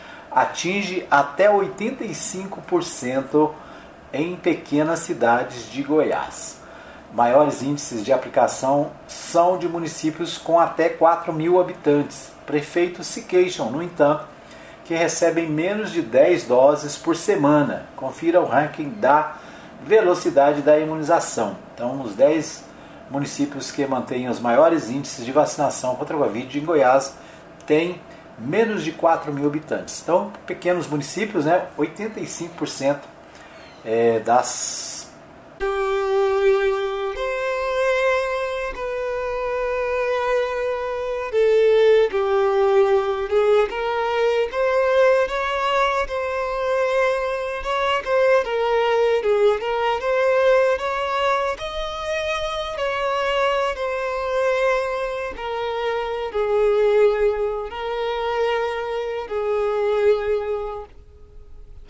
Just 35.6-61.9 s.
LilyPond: \new Staff \with { instrumentName = "violin" } { \time 4/4 \tempo 4 = 76 g'2 c''2 | b'2.~ b'16 a'8.~ | a'16 g'4. gis'8 ais'4 c''8.~ | c''16 cis''4 c''2 cis''8 c''16~ |
c''16 ais'4 gis'8 ais'8 c''4 cis''8.~ | cis''16 dis''4. cis''4~ cis''16 c''4~ | c''4 ais'4~ ais'16 gis'4.~ gis'16 | ais'2 gis'2 | }